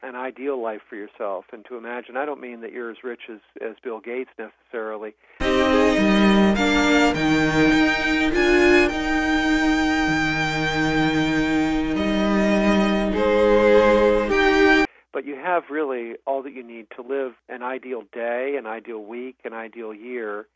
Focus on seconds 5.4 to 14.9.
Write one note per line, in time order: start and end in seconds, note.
5.40 5.95 C4
5.40 6.53 D#4
5.40 5.71 G4
5.40 6.55 D#5
5.71 5.97 G#4
5.97 6.56 G3
5.97 13.11 A#4
6.55 7.14 A#3
6.55 7.15 D4
6.55 7.13 F5
7.14 7.73 D#3
7.14 8.32 D#4
7.14 8.30 G5
7.73 8.31 D#4
8.32 8.91 D4
8.32 8.90 F4
8.32 8.88 G#5
8.88 10.07 D#4
8.88 14.85 D#4
8.88 11.94 G5
10.07 11.95 D#3
11.95 13.11 G3
11.95 13.13 D#5
13.13 14.30 G#3
13.13 14.27 G#4
13.13 14.30 C5
14.27 14.85 D#4
14.27 14.85 G4
14.27 14.85 G5